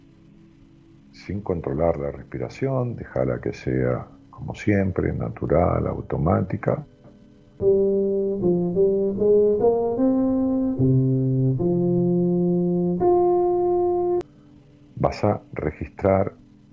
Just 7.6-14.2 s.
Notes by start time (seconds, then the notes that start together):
7.60 G3
8.41 F3
8.74 G3
9.18 G#3
9.60 A#3
9.96 C4
10.78 C3
11.59 F3
13.00 F4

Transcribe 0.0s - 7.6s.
sin controlar la respiración, déjala que sea como siempre, natural, automática